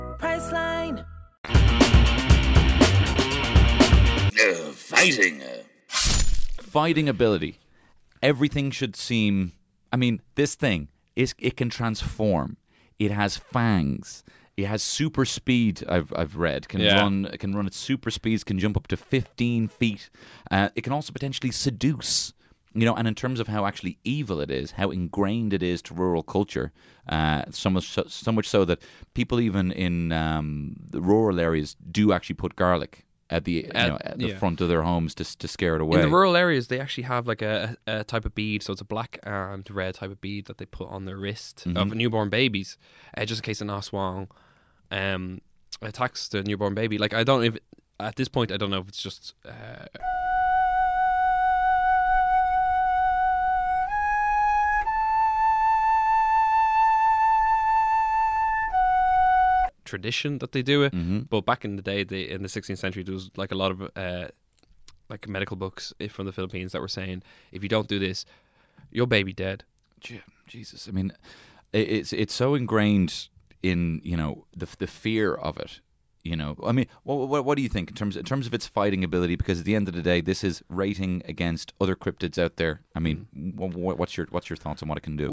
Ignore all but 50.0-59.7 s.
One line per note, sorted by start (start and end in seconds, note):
50.00 53.87 F#5
53.87 54.83 G#5
54.84 58.70 A5
58.70 59.67 F#5